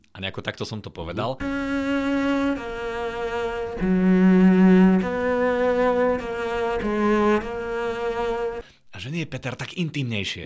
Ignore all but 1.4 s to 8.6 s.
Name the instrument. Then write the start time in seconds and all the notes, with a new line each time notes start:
cello
1.40 C#4
2.57 A#3
3.80 F#3
5.02 B3
6.19 A#3
6.82 G#3
7.41 A#3